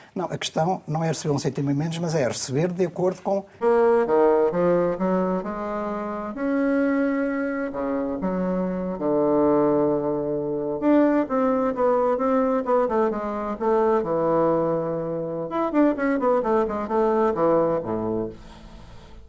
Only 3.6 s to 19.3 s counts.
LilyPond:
\new Staff \with { instrumentName = "bassoon" } { \time 4/4 \tempo 4 = 131 ais4 dis4 f4 fis4 | gis2 cis'2~ | cis'4 cis4 fis4.~ fis16 d16~ | d2.~ d8. d'16~ |
d'8. c'4 b4 c'4 b16~ | b16 a8 gis4 a4 e4~ e16~ | e2 e'8 d'8 cis'8 b8 | a8 gis8 a4 e4 a,4 | }